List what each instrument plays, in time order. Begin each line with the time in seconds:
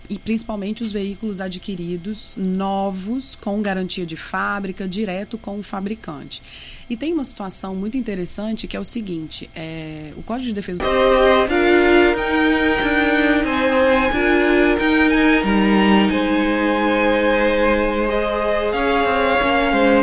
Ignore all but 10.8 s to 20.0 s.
10.80 cello C4, viola G4, violin C5 D#5
11.47 cello D4, viola F4, violin A#4 F5
12.13 cello D#4, viola D#4, violin G5
12.81 cello D4
13.44 cello C4, violin C5 G#5
14.12 cello D4, viola F4, violin A#4
14.79 cello D#4, viola D#4, violin G5
15.09 violin G#5
15.43 cello G3, violin A#5
16.09 cello G#3, violin C5 G#5
18.08 viola G#4, violin D#5
18.71 cello C#4, violin C#5 F5
19.03 cello C4
19.40 cello A#3, viola C#4
19.72 cello G#3, violin C5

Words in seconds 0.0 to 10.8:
E principalmente os veículos adquiridos novos, com garantia de fábrica, direto com o fabricante. E tem uma situação muito interessante que é o seguinte: é, o Código de Defesa